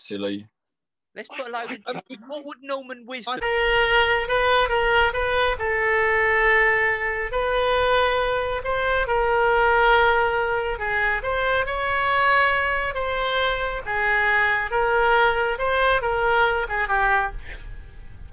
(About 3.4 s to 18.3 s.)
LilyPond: \new Staff \with { instrumentName = "oboe" } { \time 4/4 \tempo 4 = 138 ais'2 b'4 ais'4 | b'4 a'2.~ | a'4 b'2. | c''4 ais'2.~ |
ais'4 gis'4 c''4 cis''4~ | cis''2 c''2 | gis'2 ais'2 | c''4 ais'4. gis'8 g'4 | }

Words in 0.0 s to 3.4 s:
silly, Let's put a load of. What would Norman Wisdom